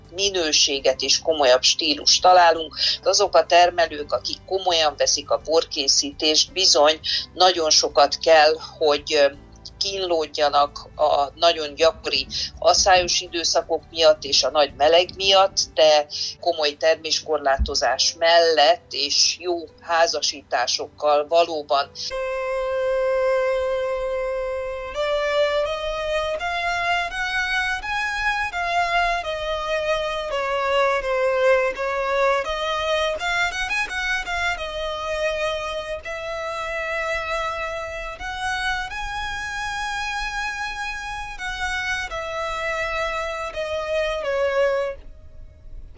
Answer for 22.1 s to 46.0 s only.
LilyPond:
\new Staff \with { instrumentName = "violin" } { \time 4/4 \tempo 4 = 84 c''1 | d''4 dis''4 f''4 fis''4 | gis''4 f''4 dis''4. cis''8~ | cis''8 c''4 cis''4 dis''4 f''8 |
fis''16 gis''16 fis''8 f''8 dis''2 e''8~ | e''2~ e''8 fis''4 gis''8~ | gis''2. fis''4 | e''2 dis''4 cis''4 | }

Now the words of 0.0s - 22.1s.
minőséget és komolyabb stílus találunk. Azok a termelők, akik komolyan veszik a borkészítést, bizony nagyon sokat kell, hogy kínlódjanak a nagyon gyakori asszályos időszakok miatt és a nagy meleg miatt, de komoly terméskorlátozás mellett és jó házasításokkal valóban